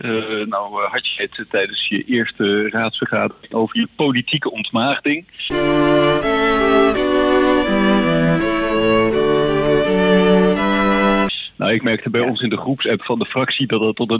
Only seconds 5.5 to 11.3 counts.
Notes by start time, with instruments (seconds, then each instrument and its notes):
5.50 cello D3, viola D4, violin F4 D5
6.21 cello A3, viola C#4, violin A4 E5
6.58 violin G4
6.93 cello B3, viola D4, violin F#4 D5
7.64 cello G3, viola B3, violin E4
8.03 cello E3
8.39 cello A3, viola A3, violin C#5
8.76 cello A2
9.11 cello D3, violin F#4 D5
9.46 violin G4
9.66 violin F#4
9.83 cello F#3, viola D4, violin A4
10.55 cello G3, violin B4 E5